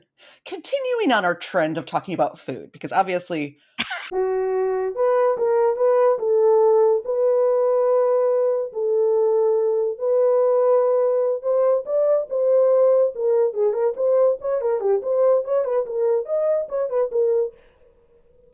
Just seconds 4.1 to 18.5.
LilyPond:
\new Staff \with { instrumentName = "horn" } { \time 4/4 \tempo 4 = 143 fis'2 b'4 ais'4 | b'4 a'2 b'4~ | b'2. a'4~ | a'2 b'2~ |
b'4. c''4 d''4 c''8~ | c''4. ais'4 gis'8 ais'8 c''8~ | c''8 cis''8 ais'8 g'8 c''4 cis''8 b'8 | ais'4 dis''4 cis''8 b'8 ais'4 | }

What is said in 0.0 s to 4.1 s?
continuing on our trend of talking about food because obviously,